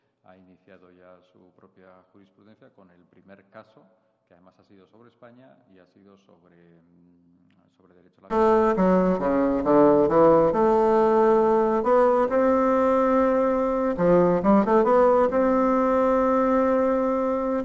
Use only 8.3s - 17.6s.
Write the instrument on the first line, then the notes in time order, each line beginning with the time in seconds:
bassoon
8.30 A3
8.76 F#3
9.18 C#3
9.64 D3
10.08 E3
10.52 A3
11.83 B3
12.29 C4
13.97 F3
14.43 G3
14.65 A3
14.84 B3
15.30 C4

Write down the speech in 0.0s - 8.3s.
ha iniciado ya su propia jurisprudencia con el primer caso, que además ha sido sobre España y ha sido sobre, mm, sobre derecho a la